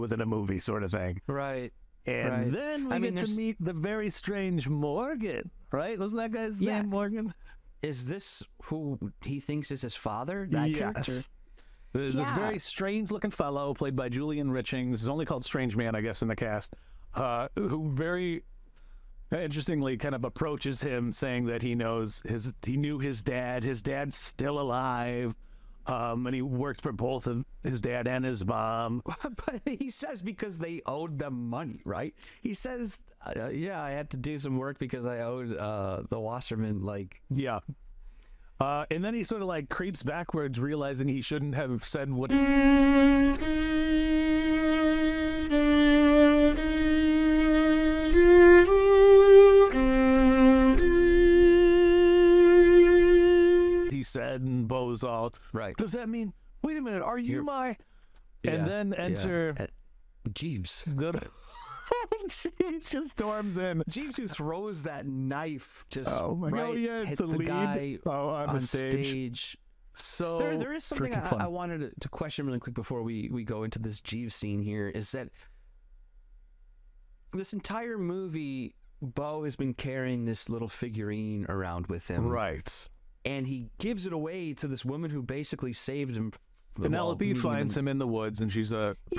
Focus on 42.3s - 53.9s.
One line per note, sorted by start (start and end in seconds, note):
42.30 43.35 C#4
43.41 45.50 D#4
45.50 46.55 D4
46.56 48.13 D#4
48.13 48.65 F4
48.65 49.71 G4
49.72 50.77 C4
50.77 53.90 F4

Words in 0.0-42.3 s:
within a movie sort of thing. Right. And Right. then we I mean, get to meet the very strange Morgan, right? Wasn't that guy's Yeah. name Morgan? Is this who he thinks is his father? That character. There's this very strange looking fellow played by Julian Richings. He's only called Strange Man, I guess, in the cast, uh, who very interestingly kind of approaches him saying that he knows his he knew his dad. His dad's still alive. Um, and he worked for both of his dad and his mom. but he says because they owed them money, right? He says, uh, "Yeah, I had to do some work because I owed uh, the Wassermann like Yeah. Uh, and then he sort of like creeps backwards, realizing he shouldn't have said what